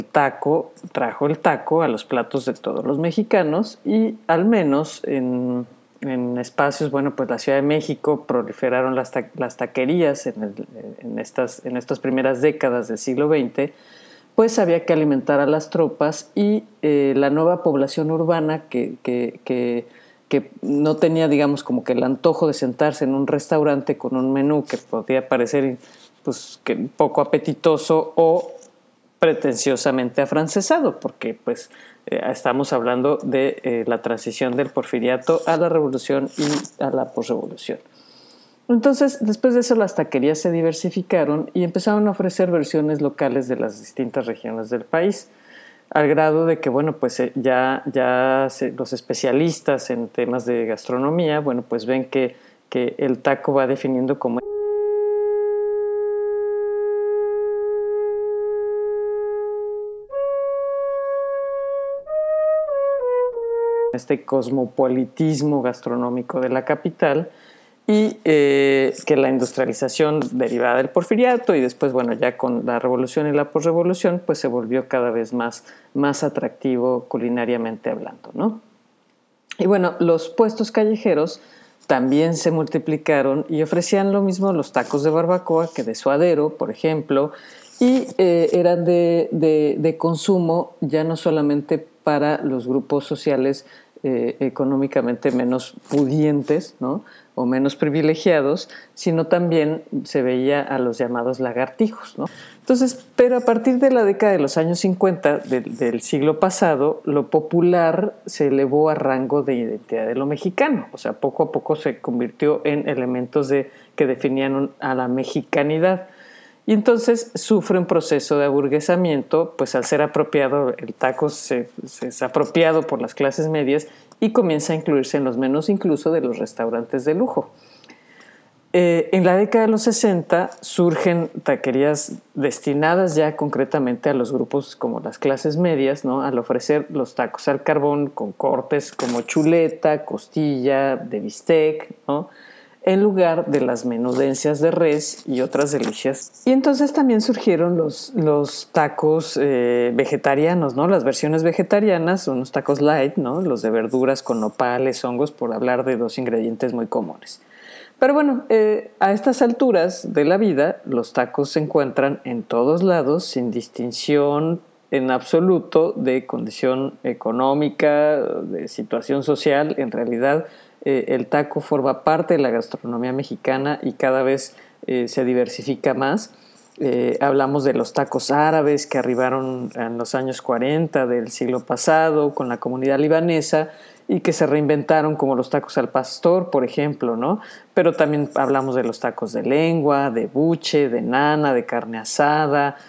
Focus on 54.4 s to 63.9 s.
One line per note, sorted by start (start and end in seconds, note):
54.40 60.09 G#4
60.09 62.00 C#5
62.06 62.67 D#5
62.67 62.99 C#5
62.99 63.31 B4
63.32 63.93 A#4